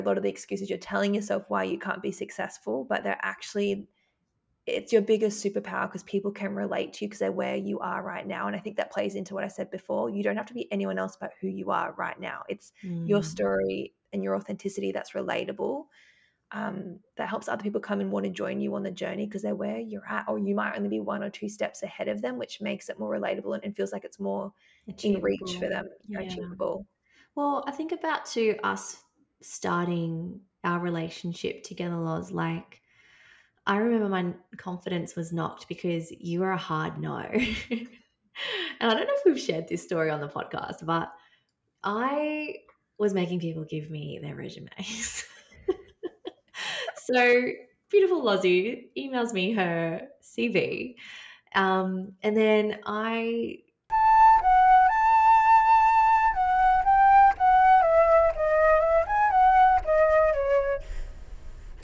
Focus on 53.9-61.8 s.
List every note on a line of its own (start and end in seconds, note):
53.90 54.40 A5
54.41 54.88 F#5
54.88 56.33 A5
56.33 56.83 F#5
56.84 57.33 G5
57.37 57.82 F#5
57.82 58.32 E5
58.35 58.79 D#5
58.79 59.04 E5
59.06 59.30 G#5
59.30 59.80 F#5
59.84 60.33 D#5
60.33 60.82 C#5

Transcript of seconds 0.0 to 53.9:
a lot of the excuses. You're telling yourself why you can't be successful, but they're actually it's your biggest superpower because people can relate to you because they're where you are right now. And I think that plays into what I said before. You don't have to be anyone else but who you are right now. It's mm. your story and your authenticity that's relatable. Um, that helps other people come and want to join you on the journey because they're where you're at, or you might only be one or two steps ahead of them, which makes it more relatable and, and feels like it's more achievable. in reach for them, yeah. achievable. Well, I think about to us starting our relationship together, Loz, like I remember my confidence was knocked because you were a hard no. and I don't know if we've shared this story on the podcast, but I was making people give me their resumes. so beautiful Lozzie emails me her CV. Um, and then I